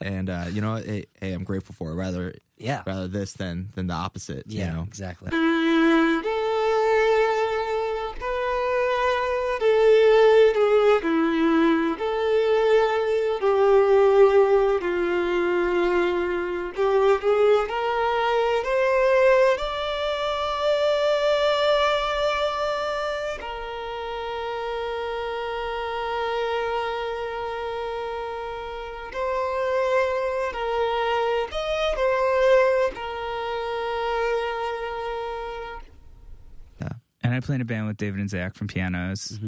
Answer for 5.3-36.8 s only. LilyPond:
\new Staff \with { instrumentName = "violin" } { \time 4/4 \tempo 4 = 63 e'4 a'2 b'4~ | b'8 a'4 gis'8 e'4 a'4~ | a'8 g'4. f'2 | g'8 gis'8 ais'4 c''4 d''4~ |
d''2. ais'4~ | ais'1~ | ais'4 c''4. ais'4 dis''8 | c''4 ais'2. | }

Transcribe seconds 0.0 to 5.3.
And uh, you know, hey, hey, I'm grateful for it. Rather Yeah. rather this than than the opposite. yeah, you know? exactly.